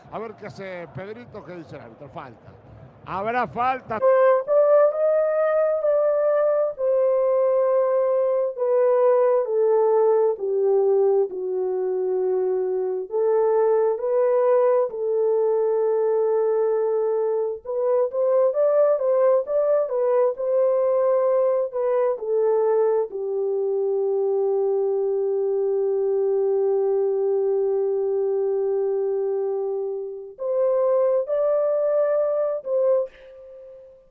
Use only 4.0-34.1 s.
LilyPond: \new Staff \with { instrumentName = "horn" } { \time 4/4 \tempo 4 = 66 c''8 d''8 dis''4 d''4 c''4~ | c''4 b'4 a'4 g'4 | fis'2 a'4 b'4 | a'2. b'8 c''8 |
d''8 c''8 d''8 b'8 c''4. b'8 | a'4 g'2.~ | g'1~ | g'4 c''4 d''4. c''8 | }